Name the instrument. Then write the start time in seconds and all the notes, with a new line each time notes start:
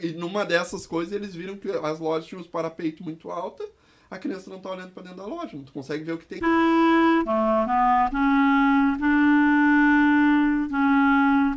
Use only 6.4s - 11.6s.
clarinet
6.41 E4
7.25 A3
7.66 B3
8.11 C#4
8.99 D4
10.69 C#4